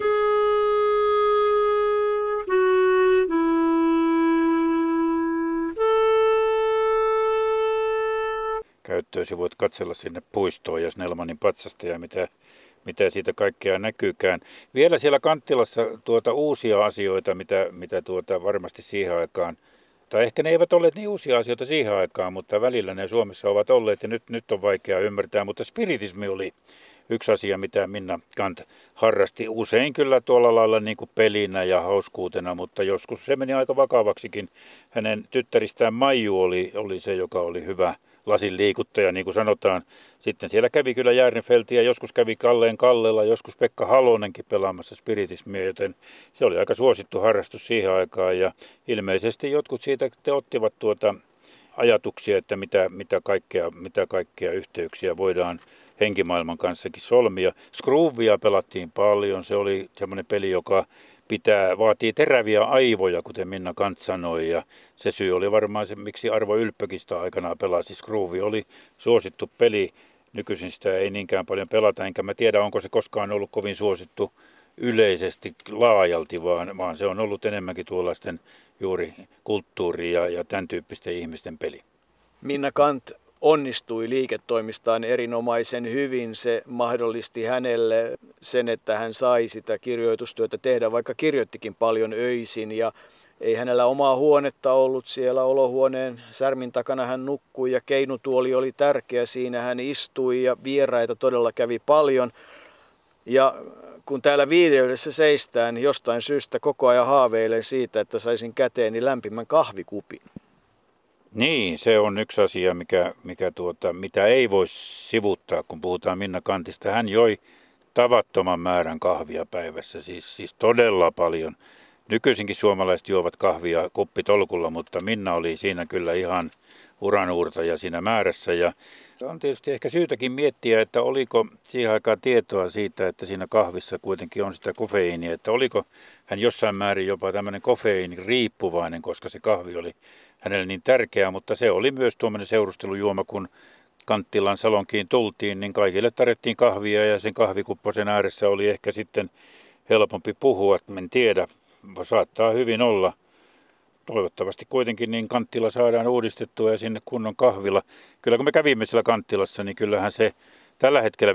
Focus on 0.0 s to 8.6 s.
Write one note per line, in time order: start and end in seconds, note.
0.00 2.45 G#4
2.47 3.27 F#4
3.27 5.73 E4
5.76 8.62 A4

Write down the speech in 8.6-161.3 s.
käyttöösi. Voit katsella sinne puistoon ja Snellmanin patsasta ja mitä, mitä siitä kaikkea näkyykään. Vielä siellä Kanttilassa tuota uusia asioita, mitä, mitä tuota varmasti siihen aikaan tai ehkä ne eivät olleet niin uusia asioita siihen aikaan, mutta välillä ne Suomessa ovat olleet ja nyt, nyt on vaikea ymmärtää. Mutta spiritismi oli yksi asia, mitä Minna Kant harrasti usein kyllä tuolla lailla niin kuin pelinä ja hauskuutena, mutta joskus se meni aika vakavaksikin. Hänen tyttäristään Maiju oli, oli se, joka oli hyvä lasin liikuttaja, niin kuin sanotaan. Sitten siellä kävi kyllä Järnfelti ja joskus kävi Kalleen Kallella, joskus Pekka Halonenkin pelaamassa spiritismia, joten se oli aika suosittu harrastus siihen aikaan. Ja ilmeisesti jotkut siitä te ottivat tuota ajatuksia, että mitä, mitä, kaikkea, mitä kaikkea yhteyksiä voidaan henkimaailman kanssakin solmia. Scroovia pelattiin paljon, se oli semmoinen peli, joka pitää, vaatii teräviä aivoja, kuten Minna Kant sanoi, ja se syy oli varmaan se, miksi Arvo Ylppökistä aikanaan pelasi. Scroovi oli suosittu peli, nykyisin sitä ei niinkään paljon pelata, enkä mä tiedä, onko se koskaan ollut kovin suosittu yleisesti laajalti, vaan, vaan se on ollut enemmänkin tuollaisten juuri kulttuuri- ja, ja tämän tyyppisten ihmisten peli. Minna Kant onnistui liiketoimistaan erinomaisen hyvin. Se mahdollisti hänelle sen, että hän sai sitä kirjoitustyötä tehdä, vaikka kirjoittikin paljon öisin ja ei hänellä omaa huonetta ollut siellä olohuoneen särmin takana hän nukkui ja keinutuoli oli tärkeä. Siinä hän istui ja vieraita todella kävi paljon. Ja kun täällä videoissa seistään, niin jostain syystä koko ajan haaveilen siitä, että saisin käteeni lämpimän kahvikupin. Niin, se on yksi asia, mikä, mikä tuota, mitä ei voi sivuttaa, kun puhutaan Minna Kantista. Hän joi tavattoman määrän kahvia päivässä, siis, siis todella paljon. Nykyisinkin suomalaiset juovat kahvia kuppitolkulla, mutta Minna oli siinä kyllä ihan uranuurtaja siinä määrässä. Ja on tietysti ehkä syytäkin miettiä, että oliko siihen aikaan tietoa siitä, että siinä kahvissa kuitenkin on sitä kofeiinia, että oliko hän jossain määrin jopa tämmöinen kofeiini riippuvainen, koska se kahvi oli hänelle niin tärkeää, mutta se oli myös tuommoinen seurustelujuoma, kun Kanttilan salonkiin tultiin, niin kaikille tarjottiin kahvia ja sen kahvikupposen ääressä oli ehkä sitten helpompi puhua, en tiedä, saattaa hyvin olla. Toivottavasti kuitenkin niin Kanttila saadaan uudistettua ja sinne kunnon kahvila. Kyllä kun me kävimme siellä Kanttilassa, niin kyllähän se tällä hetkellä